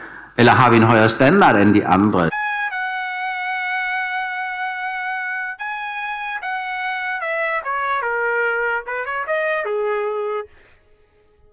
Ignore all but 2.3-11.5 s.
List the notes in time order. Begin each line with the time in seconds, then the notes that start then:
2.30 G#5
2.70 F#5
5.58 G#5
6.41 F#5
7.20 E5
7.64 C#5
8.01 A#4
8.86 B4
9.05 C#5
9.27 D#5
9.64 G#4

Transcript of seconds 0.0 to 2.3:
Eller har vi en højere standard end de andre?